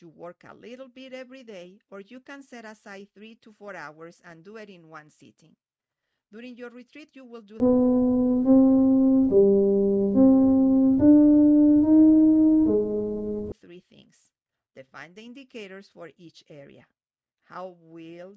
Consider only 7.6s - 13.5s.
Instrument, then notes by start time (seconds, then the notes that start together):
tuba
7.60 B3
8.44 C4
9.30 G3
10.14 C4
10.99 D4
11.82 D#4
12.66 G#3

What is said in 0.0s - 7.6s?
you work a little bit every day, or you can set aside three to four hours and do it in one sitting. During your retreat, you will do